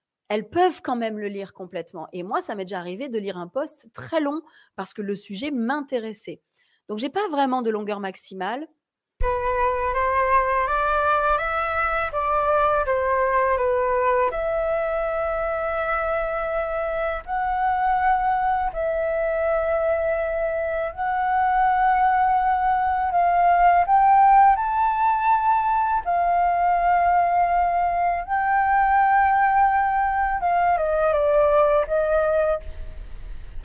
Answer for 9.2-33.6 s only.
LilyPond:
\new Staff \with { instrumentName = "flute" } { \time 4/4 \tempo 4 = 82 b'4 c''4 d''4 e''4 | d''4 c''4 b'4 e''4~ | e''2. fis''4~ | fis''4 e''2. |
fis''2. f''4 | g''4 a''2 f''4~ | f''2 g''2~ | g''4 f''8 dis''8 d''4 dis''4 | }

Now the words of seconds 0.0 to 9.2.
elles peuvent quand même le lire complètement. Et moi, ça m'est déjà arrivé de lire un post très long parce que le sujet m'intéressait. Donc, j'ai pas vraiment de longueur maximale.